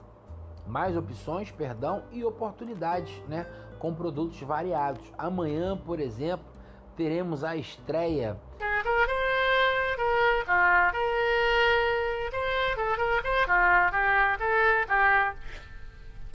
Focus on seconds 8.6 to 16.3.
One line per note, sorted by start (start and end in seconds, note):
8.60 8.83 G#4
8.84 9.07 A#4
9.07 9.97 C5
9.97 10.44 A#4
10.47 10.92 F4
10.92 12.31 A#4
12.32 12.77 C5
12.77 12.97 A4
12.97 13.20 A#4
13.24 13.47 C5
13.47 13.91 F4
13.91 14.37 G4
14.39 14.85 A4
14.88 15.34 G4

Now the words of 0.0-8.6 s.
mais opções, perdão, e oportunidades, né, com produtos variados. Amanhã, por exemplo, teremos a estreia,